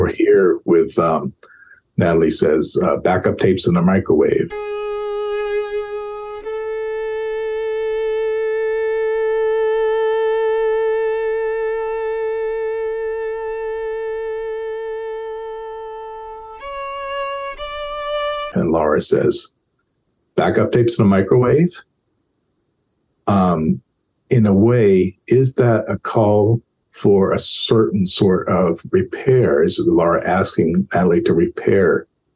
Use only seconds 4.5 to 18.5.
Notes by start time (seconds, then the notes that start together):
4.50 G#4
6.44 A4
16.60 C#5
17.57 D5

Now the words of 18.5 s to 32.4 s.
And Laura says, backup tapes in the microwave? Um, in a way, is that a call for a certain sort of repair? Is Laura asking Natalie to repair